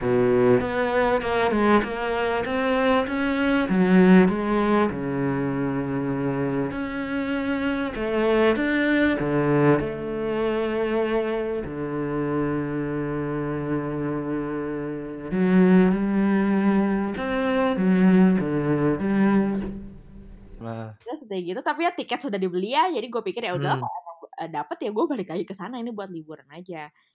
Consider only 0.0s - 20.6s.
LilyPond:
\new Staff \with { instrumentName = "cello" } { \time 4/4 \tempo 4 = 98 b,4 b4 ais8 gis8 ais4 | c'4 cis'4 fis4 gis4 | cis2. cis'4~ | cis'4 a4 d'4 d4 |
a2. d4~ | d1~ | d4 fis4 g2 | c'4 fis4 d4 g4 | }